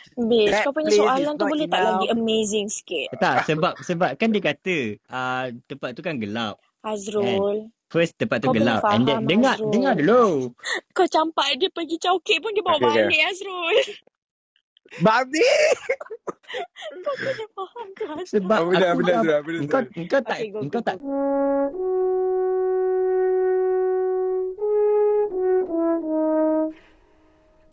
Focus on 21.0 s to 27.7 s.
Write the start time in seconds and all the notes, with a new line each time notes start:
21.00 C#4
21.73 F#4
24.57 G#4
25.30 F#4
25.68 E4
26.00 D#4